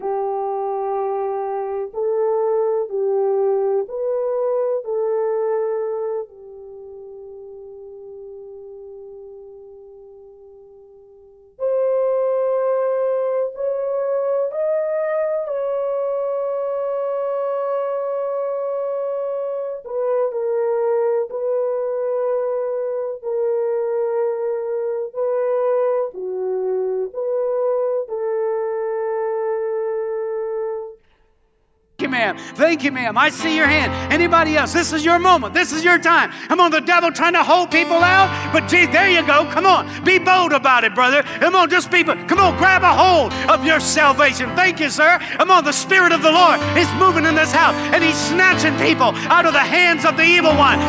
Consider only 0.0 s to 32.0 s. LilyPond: \new Staff \with { instrumentName = "horn" } { \time 4/4 \tempo 4 = 62 g'2 a'4 g'4 | b'4 a'4. g'4.~ | g'1 | c''2 cis''4 dis''4 |
cis''1~ | cis''8 b'8 ais'4 b'2 | ais'2 b'4 fis'4 | b'4 a'2. | }